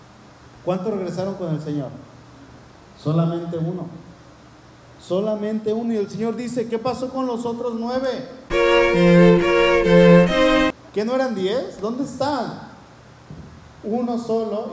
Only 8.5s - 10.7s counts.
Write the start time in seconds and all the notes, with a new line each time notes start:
8.50 A#3 F4 A#4 C#5
8.93 F3 C5
9.17 A4
9.40 A#3 A#4 C#5
9.82 F3 A4 C5
10.26 C4 D#4 C5 D#5